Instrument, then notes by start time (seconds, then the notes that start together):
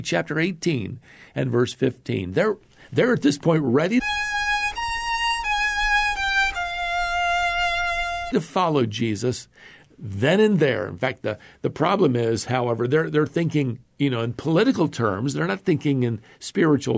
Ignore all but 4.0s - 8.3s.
violin
4.00 G#5
4.75 A#5
5.44 G#5
6.15 G5
6.54 F5